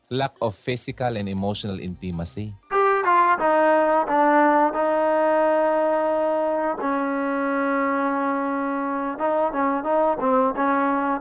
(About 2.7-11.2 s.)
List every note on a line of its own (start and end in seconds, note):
2.71 3.04 G4
3.04 3.38 F4
3.38 4.06 D#4
4.07 4.73 D4
4.73 6.77 D#4
6.81 9.18 C#4
9.18 9.52 D#4
9.52 9.83 C#4
9.83 10.17 D#4
10.20 10.54 C4
10.56 11.20 C#4